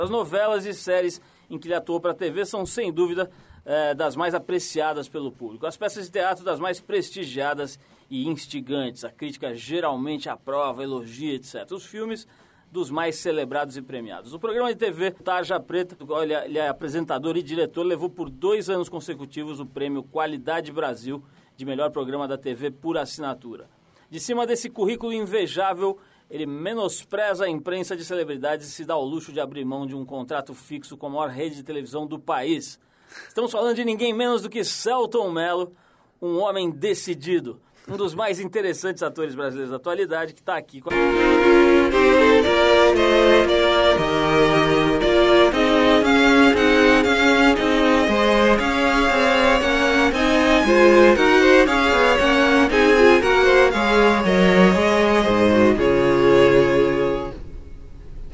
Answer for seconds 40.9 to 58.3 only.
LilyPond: <<
  \new Staff \with { instrumentName = "violin" } { \time 4/4 \tempo 4 = 117 ais'2 c''4 d''4 | dis''4 d''4 dis''2 | d''4 dis''4 f''4 fis''4 | f''4 dis''2 f''4~ |
f''4 fis''4 gis''2 | fis''4 f''4 fis''4 gis''4 | fis''4 f''4 dis''2~ | dis''4 cis''2. | }
  \new Staff \with { instrumentName = "violin" } { \time 4/4 f'2 g'8 a'8 ais'4 | c''4 ais'2.~ | ais'4 gis'2.~ | gis'2 c''4 cis''4~ |
cis''2 dis''4 c''4 | ais'8 c''8 cis''2 gis'4 | ais'8 c''8 cis''2. | c''4 gis'2. | }
  \new Staff \with { instrumentName = "viola" } { \time 4/4 cis'8 dis'8 f'4 dis'4 f'4~ | f'2 g'2 | f'4 dis'4 cis'4 dis'4 | cis'4 dis'4 gis'2~ |
gis'4 cis'4 dis'4 f'4 | fis'4 gis'4 cis'4 dis'8 f'8 | fis'4 gis'4 ais'4 gis'4~ | gis'8 fis'8 f'2. | }
  \new Staff \with { instrumentName = "cello" } { \time 4/4 ais8 c'8 cis'4 c'4 ais4 | a4 ais4 dis2 | ais4 c'4 cis'4 c'4 | cis'4 c'4 gis4 cis'4 |
c'4 ais4 c'4 gis4 | dis'4 cis'8 b8 ais4 c'4 | ais4 gis4 fis4 gis4 | gis,4 cis2. | }
>>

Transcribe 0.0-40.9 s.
As novelas e séries em que ele atuou para a TV são, sem dúvida, é, das mais apreciadas pelo público. As peças de teatro das mais prestigiadas e instigantes. A crítica geralmente aprova, elogia, etc. Os filmes dos mais celebrados e premiados. O programa de TV Tarja Preta, olha, ele é apresentador e diretor, levou por dois anos consecutivos o prêmio Qualidade Brasil de melhor programa da TV por assinatura. De cima desse currículo invejável, ele menospreza a imprensa de celebridades e se dá o luxo de abrir mão de um contrato fixo com a maior rede de televisão do país. Estamos falando de ninguém menos do que Celton Mello, um homem decidido, um dos mais interessantes atores brasileiros da atualidade, que está aqui com